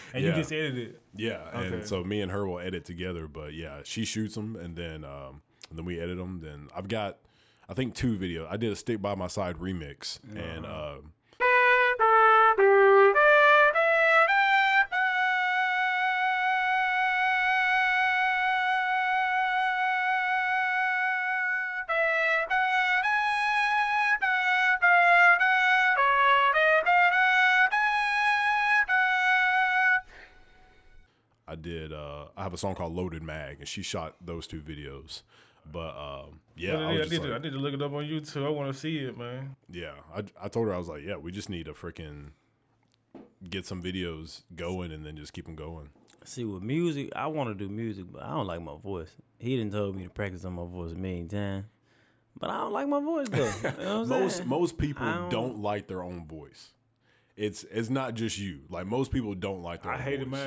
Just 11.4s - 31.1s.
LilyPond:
\new Staff \with { instrumentName = "trumpet" } { \time 4/4 \tempo 4 = 103 b'4 a'4 g'4 d''4 | e''4 g''4 fis''2~ | fis''1~ | fis''1~ |
fis''2 e''4 fis''4 | gis''2 fis''4 f''4 | fis''4 cis''4 dis''8 f''8 fis''4 | gis''2 fis''2 | }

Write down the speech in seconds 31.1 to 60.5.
I did uh I have a song called Loaded Mag and she shot those two videos. But um yeah, Yeah, I I, need just to, I like, need to look it up on YouTube. I want to see it, man. yeah, I I told her I was like, yeah, we just need to freaking get some videos going and then just keep them going. See, with music, I want to do music, but I don't like my voice. He didn't told me to practice on my voice a million times, but I don't like my voice though. You know what I'm Most saying? most people don't- don't like their own voice. It's it's not just you. Like most people don't like their I own hated voice.